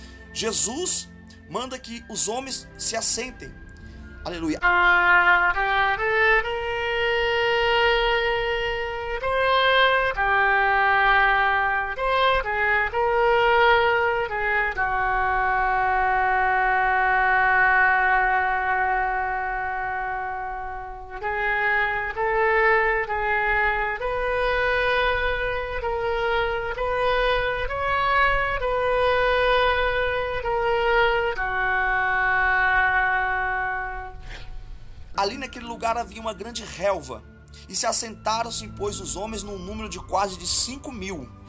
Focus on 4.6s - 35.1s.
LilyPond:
\new Staff \with { instrumentName = "oboe" } { \time 4/4 \tempo 4 = 65 f'4 g'8 a'8 ais'2~ | ais'4 c''4 g'2 | c''8 gis'8 ais'4. gis'8 fis'4~ | fis'1~ |
fis'2 gis'4 a'4 | gis'4 b'2 ais'4 | b'4 cis''4 b'2 | ais'4 fis'2. | }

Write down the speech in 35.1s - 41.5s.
Ali naquele lugar havia uma grande relva. E se assentaram-se, pois, os homens num número de quase de cinco mil.